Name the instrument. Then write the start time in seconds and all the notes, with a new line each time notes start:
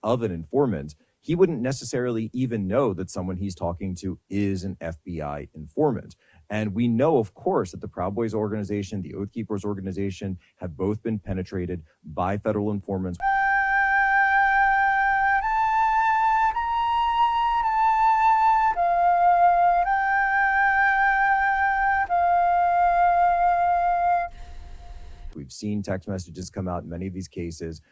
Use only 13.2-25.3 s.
flute
13.20 G5
15.41 A5
16.53 A#5
17.62 A5
18.75 F5
19.84 G5
22.08 F5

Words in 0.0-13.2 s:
of an informant, he wouldn't necessarily even know that someone he's talking to is an FBI informant. And we know, of course, that the Proud Boys organization, the Oath Keepers organization have both been penetrated by federal informants.